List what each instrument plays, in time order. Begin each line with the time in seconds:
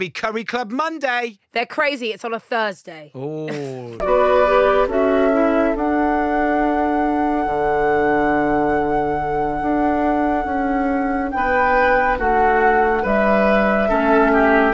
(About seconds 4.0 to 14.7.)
4.00 bassoon B3, clarinet F#4, flute D5
4.07 oboe B4
4.46 clarinet G4
4.87 bassoon C#4, clarinet F#4, oboe A4, flute E5
5.32 clarinet E4
5.74 clarinet D4, bassoon D4, flute F#5
7.45 bassoon D3
9.61 bassoon D4
10.45 bassoon C#4
11.30 bassoon B3, oboe B4, flute G5
12.18 bassoon A3, oboe F#4, flute F#5
13.02 bassoon G3, oboe B4, flute E5
13.88 bassoon A3, clarinet C#4, oboe A4
14.32 oboe G4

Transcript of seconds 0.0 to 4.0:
be Curry Club Monday. They're crazy. It's on a Thursday. Oh,